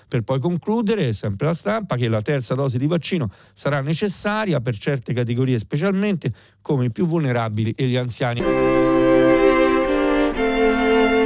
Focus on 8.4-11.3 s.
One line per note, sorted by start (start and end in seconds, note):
8.40 9.36 C3
8.40 9.86 E4
8.40 10.32 G4
8.40 10.30 C5
9.36 9.84 C4
9.84 10.32 A#3
9.84 10.34 D4
10.34 11.26 A3
10.34 11.26 C4
10.34 11.26 A4
10.34 11.26 F5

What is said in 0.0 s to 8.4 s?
Per poi concludere, sempre la stampa, che la terza dose di vaccino sarà necessaria per certe categorie specialmente come i più vulnerabili e gli anziani.